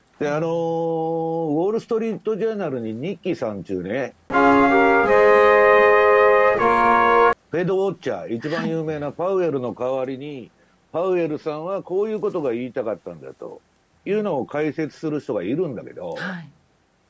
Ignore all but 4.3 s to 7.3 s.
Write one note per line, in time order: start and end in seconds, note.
4.30 5.03 C#4
4.30 4.70 F4
4.30 4.68 G#4
4.30 5.08 F5
4.70 5.05 G4
4.70 5.06 A#4
5.03 6.55 G#3
5.03 6.57 G#4
5.03 6.56 C5
5.03 6.58 D#5
6.56 7.33 A#3
6.56 7.33 F4
6.56 7.32 A#4
6.56 7.33 C#5